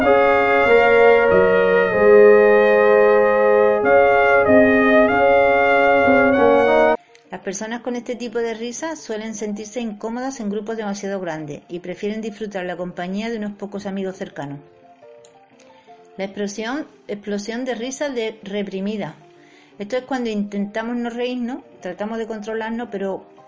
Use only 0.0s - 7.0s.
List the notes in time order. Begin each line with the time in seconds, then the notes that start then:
0.00 C#4 G#4 C#5 F5
0.66 A#3 A#4
1.30 F#3 D#5
1.91 G#3 G#4 C5
3.82 C#4 C#5 F5
4.44 C4 D#5
5.07 C#4 C#5 F5
6.05 C4
6.32 A#3 C#4 F#5
6.66 D#4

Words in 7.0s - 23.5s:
Las personas con este tipo de risa suelen sentirse incómodas en grupos demasiado grandes y prefieren disfrutar la compañía de unos pocos amigos cercanos. La explosión, explosión de risa de reprimida. Esto es cuando intentamos no reírnos, tratamos de controlarnos, pero